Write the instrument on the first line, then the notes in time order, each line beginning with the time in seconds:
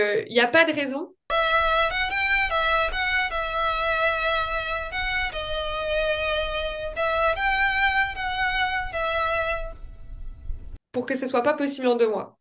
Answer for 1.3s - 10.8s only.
violin
1.30 E5
1.90 F#5
2.10 G5
2.50 E5
2.92 F#5
3.30 E5
4.91 F#5
5.32 D#5
6.96 E5
7.35 G5
8.15 F#5
8.92 E5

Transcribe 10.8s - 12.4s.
pour que ce soit pas possible en deux mois.